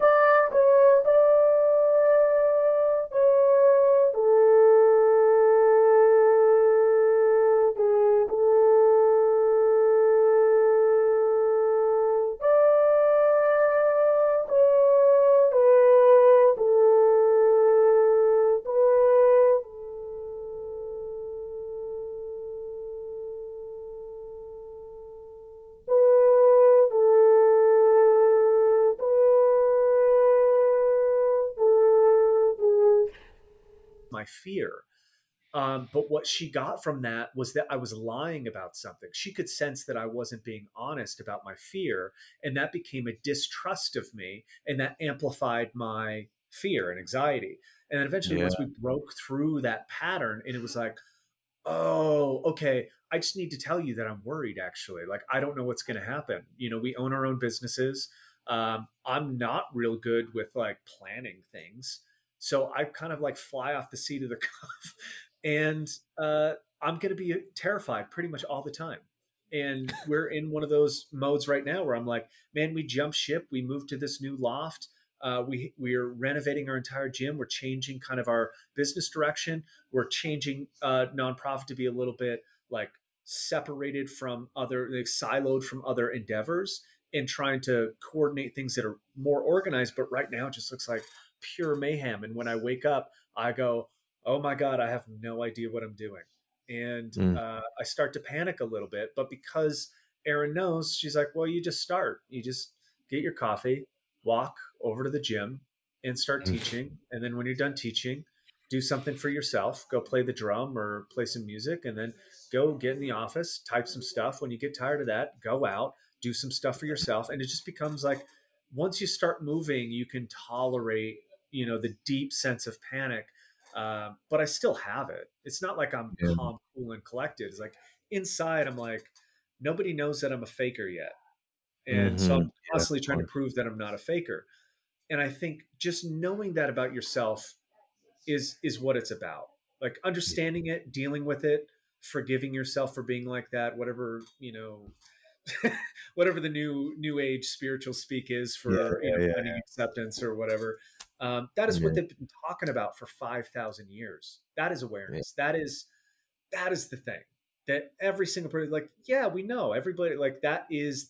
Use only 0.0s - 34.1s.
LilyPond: \new Staff \with { instrumentName = "horn" } { \time 4/4 \tempo 4 = 58 d''8 cis''8 d''2 cis''4 | a'2.~ a'8 gis'8 | a'1 | d''2 cis''4 b'4 |
a'2 b'4 a'4~ | a'1~ | a'4 b'4 a'2 | b'2~ b'8 a'4 gis'8 | }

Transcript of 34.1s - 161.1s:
my fear. Um, but what she got from that was that I was lying about something. She could sense that I wasn't being honest about my fear, and that became a distrust of me, and that amplified my fear and anxiety. And then eventually, yeah. once we broke through that pattern, and it was like, oh, okay, I just need to tell you that I'm worried actually. Like, I don't know what's going to happen. You know, we own our own businesses. Um, I'm not real good with like planning things. So I kind of like fly off the seat of the cuff and uh, I'm going to be terrified pretty much all the time. And we're in one of those modes right now where I'm like, man, we jump ship. We move to this new loft. Uh, we we're renovating our entire gym. We're changing kind of our business direction. We're changing uh, nonprophet to be a little bit like separated from other, like siloed from other endeavors, and trying to coordinate things that are more organized. But right now, it just looks like pure mayhem. And when I wake up, I go, "Oh my god, I have no idea what I'm doing," and mm. uh, I start to panic a little bit. But because Erin knows, she's like, "Well, you just start. You just get your coffee." Walk over to the gym and start mm. teaching. And then when you're done teaching, do something for yourself. Go play the drum or play some music, and then go get in the office, type some stuff. When you get tired of that, go out, do some stuff for yourself, and it just becomes like once you start moving, you can tolerate you know the deep sense of panic. Uh, but I still have it. It's not like I'm yeah. calm, cool, and collected. It's like inside, I'm like nobody knows that I'm a faker yet. And mm-hmm. so I'm constantly yeah, trying to prove that I'm not a faker. And I think just knowing that about yourself is is what it's about. Like understanding it, dealing with it, forgiving yourself for being like that, whatever, you know, whatever the new new age spiritual speak is for yeah, you know, yeah, acceptance or whatever. Um, that is what they've been talking about for five thousand years. That is awareness. That is that is the thing that every single person like yeah we know everybody like that is